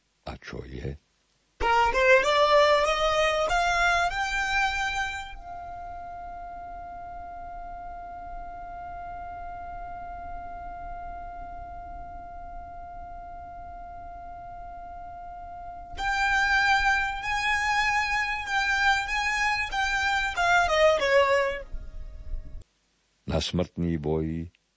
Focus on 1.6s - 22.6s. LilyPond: \new Staff \with { instrumentName = "violin" } { \time 4/4 \tempo 4 = 96 ais'8 c''8 d''4 dis''4 f''4 | g''2 f''2~ | f''1~ | f''1~ |
f''1~ | f''2. g''4~ | g''4 gis''2 g''4 | gis''4 g''4 f''8 dis''8 cis''4 | }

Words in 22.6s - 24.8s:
na smrtný boj